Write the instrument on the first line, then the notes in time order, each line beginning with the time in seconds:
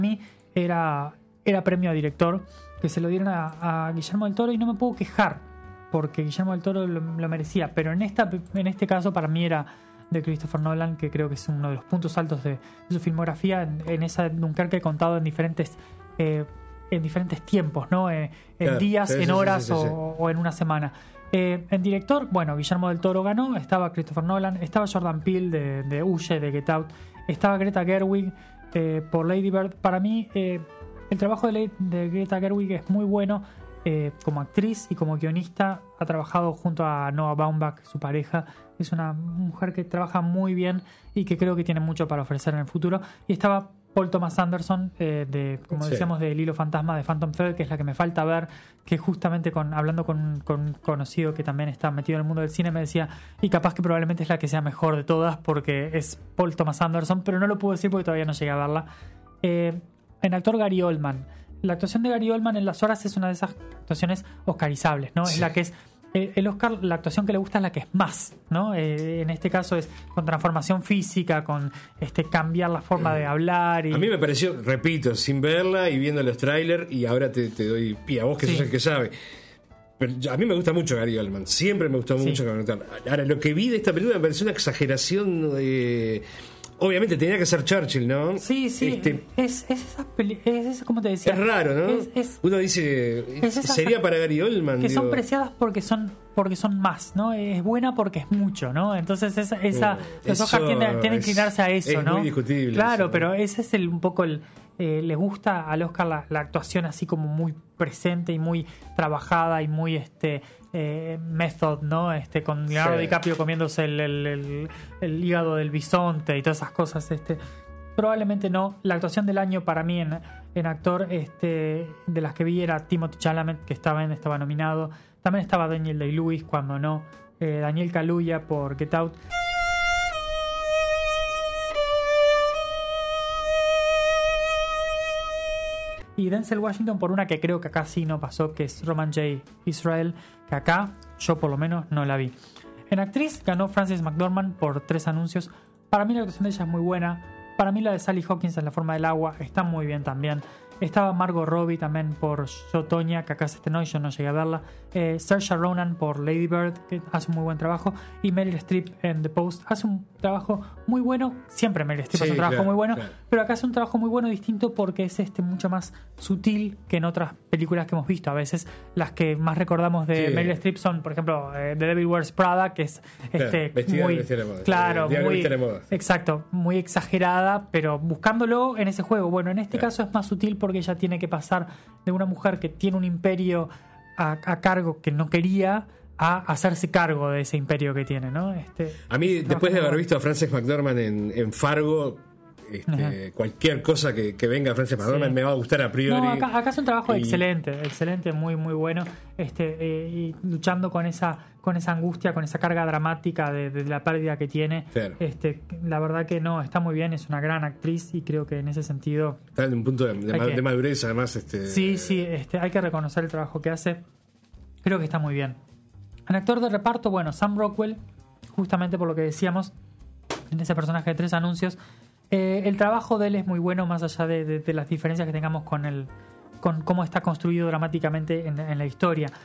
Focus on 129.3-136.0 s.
violin
129.30 F5
130.11 D#5
131.74 D5
132.54 D#5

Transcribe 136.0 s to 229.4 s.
Y Denzel Washington por una que creo que acá sí no pasó, que es Roman J. Israel, que acá yo por lo menos no la vi. En actriz ganó Frances McDormand por tres anuncios. Para mí la actuación de ella es muy buena. Para mí la de Sally Hawkins en la forma del agua está muy bien también. Estaba Margot Robbie también por Yo que acá se estrenó y yo no llegué a verla. Eh, Saoirse Ronan por Lady Bird, que hace un muy buen trabajo. Y Meryl Streep en The Post hace un trabajo muy bueno. Siempre Meryl Streep Sí, hace un trabajo claro, muy bueno, claro. pero acá hace un trabajo muy bueno distinto porque es este mucho más sutil que en otras películas que hemos visto. A veces las que más recordamos de Sí. Meryl Streep son, por ejemplo, eh, The Devil Wears Prada, que es este vestida- muy vestida de moda. claro, muy de moda. exacto, muy exagerada, pero buscándolo en ese juego. Bueno, en este Claro. caso es más sutil porque ella tiene que pasar de una mujer que tiene un imperio a, a cargo que no quería a hacerse cargo de ese imperio que tiene, ¿no? Este, A mí, después de haber visto a Frances McDormand en, en Fargo, este, cualquier cosa que, que venga Frances McDormand Sí. me va a gustar a priori. No, acá, acá es un trabajo Y- excelente, excelente, muy, muy bueno. Este, eh, y luchando con esa, con esa angustia, con esa carga dramática de, de la pérdida que tiene. Claro. Este, la verdad que no, está muy bien, es una gran actriz y creo que en ese sentido Está en un punto de, de Hay ma- que- de madurez, además. Este, Sí, sí, este, hay que reconocer el trabajo que hace. Creo que está muy bien. En actor de reparto, bueno, Sam Rockwell, justamente por lo que decíamos, en ese personaje de tres anuncios, eh, el trabajo de él es muy bueno, más allá de, de- de las diferencias que tengamos con el con cómo está construido dramáticamente en, en la historia.